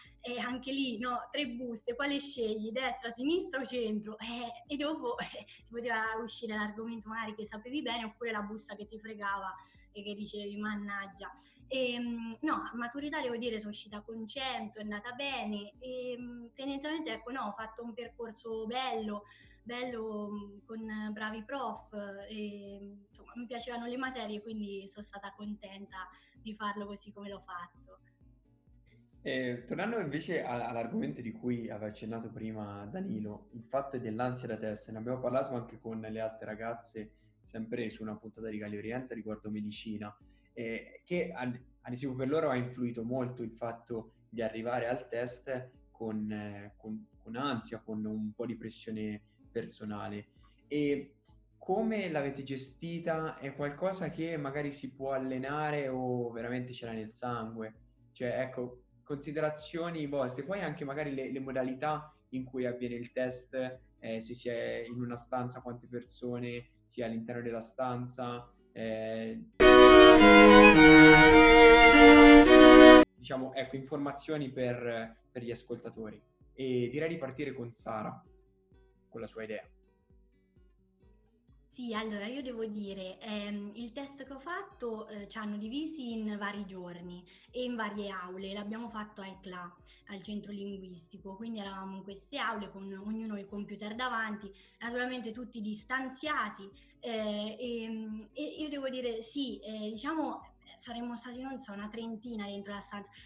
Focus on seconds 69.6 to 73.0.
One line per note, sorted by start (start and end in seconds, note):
69.60 69.91 B3
69.60 71.90 D#4
69.60 70.17 F#4
69.60 70.17 D#5
69.91 70.19 A#3
70.19 70.74 G#3
70.19 70.74 B4
70.19 70.48 F5
70.50 70.62 F#5
70.62 70.74 G#5
70.74 71.31 D#3
70.74 72.44 A#4
70.74 71.31 F#5
71.31 72.46 A#3
71.31 72.46 F5
71.92 72.45 D4
72.44 73.03 B3
72.44 73.02 D#4
72.44 73.02 F#4
72.44 73.03 D#5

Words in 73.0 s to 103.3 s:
diciamo, ecco, informazioni per, per gli ascoltatori. E direi di partire con Sara, con la sua idea. Sì, allora io devo dire, ehm, il test che ho fatto eh, ci hanno divisi in vari giorni e in varie aule, l'abbiamo fatto a ECLA, al centro linguistico, quindi eravamo in queste aule con ognuno il computer davanti, naturalmente tutti distanziati eh, e, e, io devo dire sì, eh, diciamo saremmo stati non so una trentina dentro la stanza,